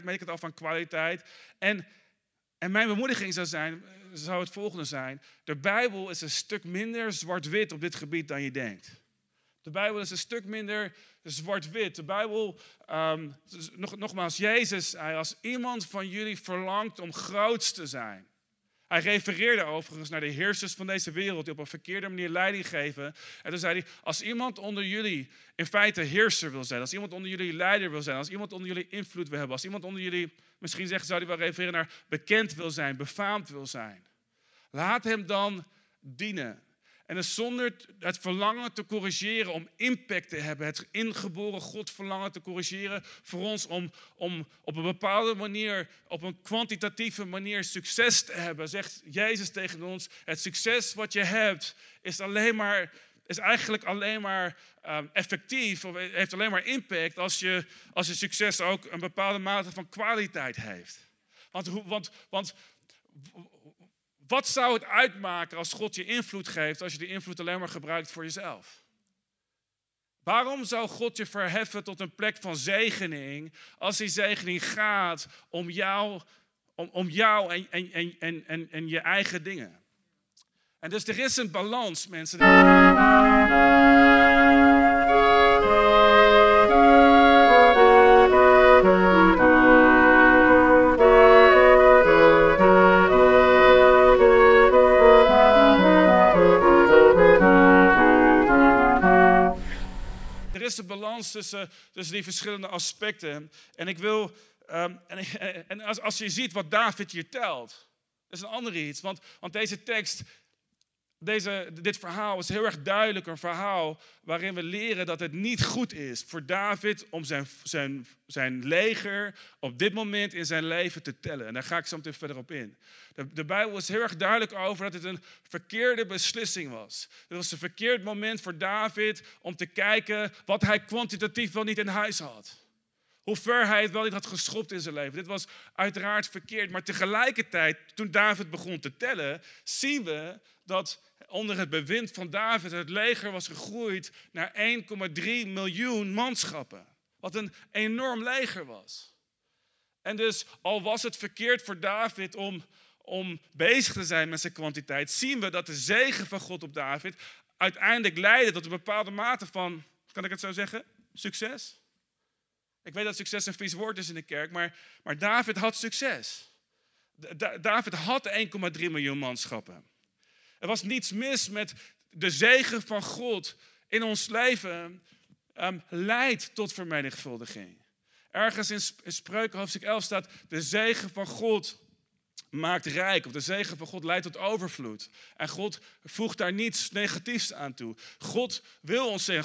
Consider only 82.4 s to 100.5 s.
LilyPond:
<<
  \new Staff \with { instrumentName = "flute" } { \time 4/4 \tempo 4 = 112 dis''2 f''2~ | f''2 dis''2 | f''2 fis''4 dis''4 | cis''4 b'2. |
e''4 dis''4 cis''2 | dis''2 cis''4 dis''4 | e''4 dis''4 cis''4 b'4 | ais'4 gis'2 fis'4 | }
  \new Staff \with { instrumentName = "oboe" } { \time 4/4 a'8 gis'8 fis'8 gis'2~ gis'8~ | gis'4 cis''4 c''2 | cis''2. b'4 | ais'4 fis'2. |
cis''4. b'4. ais'4 | b'2 cis''4 b'4~ | b'2~ b'8 ais'4 gis'8 | fis'2 f'4 fis'4 | }
  \new Staff \with { instrumentName = "clarinet" } { \time 4/4 cis'4 c'4 cis'2~ | cis'4 gis'2.~ | gis'2 fis'2~ | fis'8 e'8 dis'2. |
fis'2 gis'4 fis'4~ | fis'1 | b8 cis'8 dis'8 b8 gis'8 f'8 fis'8 gis'8 | cis'4 dis'4 cis'8 b8 ais4 | }
  \new Staff \with { instrumentName = "bassoon" } { \time 4/4 fis4 gis4 cis2~ | cis2 gis2 | cis'4. b8 ais4 b4 | fis4 b,2 b4 |
ais4 b4 e4 fis4 | b,4 b4 ais4 b8 ais8 | gis4 fis4 f8 cis8 dis8 f8 | fis4 b,4 cis4 fis4 | }
>>